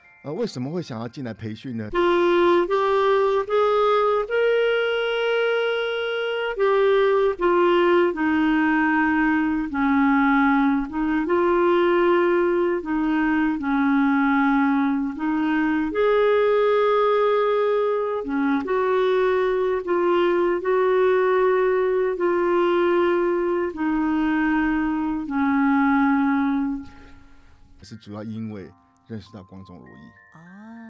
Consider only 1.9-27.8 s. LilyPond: \new Staff \with { instrumentName = "clarinet" } { \time 4/4 \tempo 4 = 77 f'4 g'4 gis'4 ais'4~ | ais'2 g'4 f'4 | dis'2 cis'4. dis'8 | f'2 dis'4 cis'4~ |
cis'4 dis'4 gis'2~ | gis'4 cis'8 fis'4. f'4 | fis'2 f'2 | dis'2 cis'2 | }